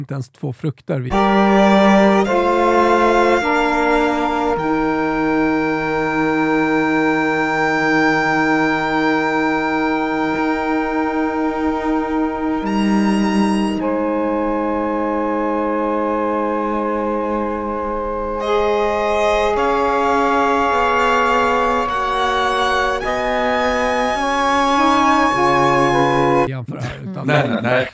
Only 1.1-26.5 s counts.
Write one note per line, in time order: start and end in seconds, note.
1.10 2.26 G3
1.10 2.25 G4
1.10 2.26 A#4
1.10 2.24 D5
2.24 3.40 A3
2.24 3.40 F4
2.24 3.41 C5
2.24 4.55 F5
3.40 4.56 A#3
3.40 4.55 D4
3.40 13.80 A#4
4.56 10.33 D#3
4.56 18.41 D#4
4.56 12.65 G5
10.35 12.62 D#4
12.62 13.77 G3
12.62 13.79 A#5
13.79 19.55 G#3
13.79 19.54 C5
13.79 18.40 G#5
18.40 21.86 G#4
18.40 19.55 D#5
19.54 20.71 C#4
19.54 23.00 C#5
19.54 21.88 F5
20.71 21.86 B3
21.86 23.02 A#3
21.86 24.74 F#4
21.86 23.00 F#5
23.00 24.14 B3
23.00 24.19 D#5
23.00 26.46 G#5
24.14 25.30 C#4
24.14 25.91 C#5
24.74 25.32 D#4
25.32 26.47 C#3
25.32 26.47 F4
25.91 26.47 B4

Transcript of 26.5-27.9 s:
jämför här. Utan Nej, det, nej.